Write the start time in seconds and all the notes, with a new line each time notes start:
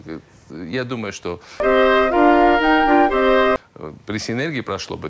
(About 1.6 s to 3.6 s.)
1.60 C4 G4 C5 D#5
2.09 D4 F4 A#4 F5
2.59 D#4 G5
2.85 D4 F4
3.08 C4 G4 C5 D#5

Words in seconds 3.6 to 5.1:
э, при синергии прошло бы.